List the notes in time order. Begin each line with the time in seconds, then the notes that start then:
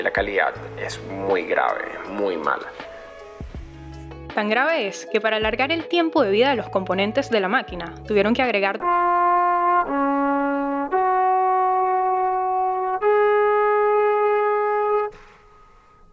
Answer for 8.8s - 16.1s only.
8.80 F4
9.87 C#4
10.91 F#4
13.01 G#4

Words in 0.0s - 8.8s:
la calidad es muy grave, muy mala. Tan grave es que para alargar el tiempo de vida de los componentes de la máquina, tuvieron que agregar